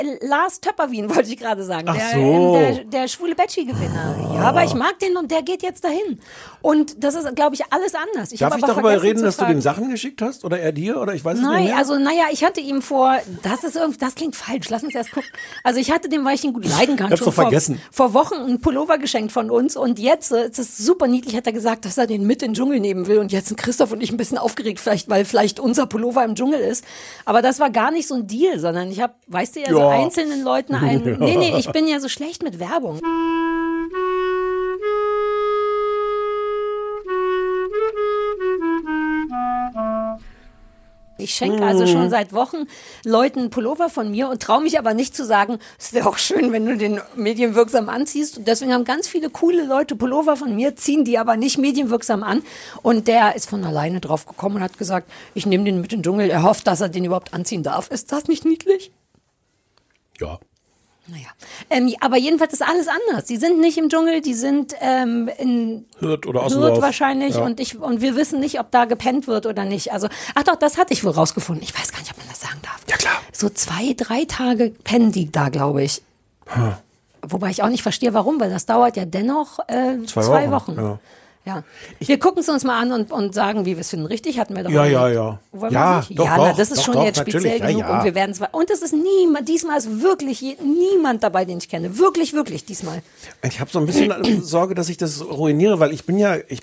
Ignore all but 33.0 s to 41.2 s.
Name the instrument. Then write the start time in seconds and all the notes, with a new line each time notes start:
clarinet
33.00 E4
33.90 F#4
34.78 G#4
37.04 F#4
37.70 G#4
37.79 A4
37.93 G#4
38.36 F#4
38.58 E4
38.82 D#4
39.27 B3
39.72 A3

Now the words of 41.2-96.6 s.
Ich schenke also schon seit Wochen Leuten Pullover von mir und traue mich aber nicht zu sagen, es wäre auch schön, wenn du den medienwirksam anziehst. Und deswegen haben ganz viele coole Leute Pullover von mir, ziehen die aber nicht medienwirksam an. Und der ist von alleine drauf gekommen und hat gesagt, ich nehme den mit in den Dschungel. Er hofft, dass er den überhaupt anziehen darf. Ist das nicht niedlich? ja. Naja. Ähm, aber jedenfalls ist alles anders. Die sind nicht im Dschungel, die sind ähm, in Hürth oder Hürth wahrscheinlich Ja. und ich und wir wissen nicht, ob da gepennt wird oder nicht. Also ach doch, das hatte ich wohl rausgefunden. Ich weiß gar nicht, ob man das sagen darf. Ja, klar. So zwei, drei Tage pennen die da, glaube ich. Wobei ich auch nicht verstehe, warum, weil das dauert ja dennoch äh, Zwei zwei, Wochen, Wochen. ja. Ja. Wir gucken es uns mal an und, und sagen, wie wir es finden. Richtig hatten wir doch Ja, ja, ja. Wollen Ja, nicht? doch, ja, na, doch, das ist doch, schon doch, jetzt speziell ja, genug ja. und wir werden zwar und es ist niemand. Diesmal ist wirklich niemand dabei, den ich kenne. Wirklich, wirklich diesmal. Ich habe so ein bisschen Sorge, dass ich das ruiniere, weil ich bin ja, ich